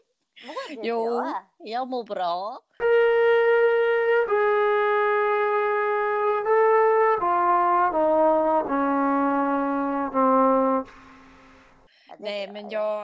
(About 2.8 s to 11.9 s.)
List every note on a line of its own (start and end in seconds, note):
2.80 4.26 A#4
4.27 6.45 G#4
6.45 7.18 A4
7.20 7.91 F4
7.91 8.64 D#4
8.67 10.11 C#4
10.11 10.85 C4